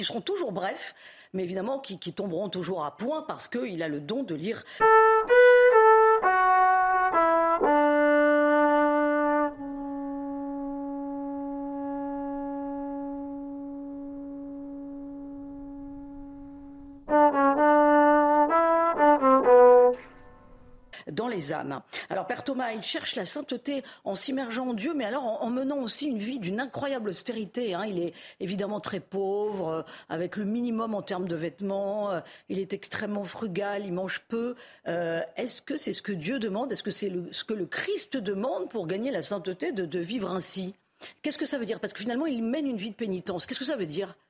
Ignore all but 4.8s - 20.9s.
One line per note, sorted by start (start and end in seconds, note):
4.80 5.24 A4
5.28 5.72 B4
5.72 6.19 A4
6.23 7.13 F#4
7.13 7.60 E4
7.64 9.52 D4
9.52 17.08 C#4
17.09 17.32 D4
17.32 17.56 C#4
17.56 18.49 D4
18.49 18.96 E4
18.96 19.20 D4
19.20 19.43 C4
19.45 19.92 B3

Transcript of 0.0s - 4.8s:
seront toujours brefs mais évidemment qui, tomberont toujours à point parce qu'il a le don de lire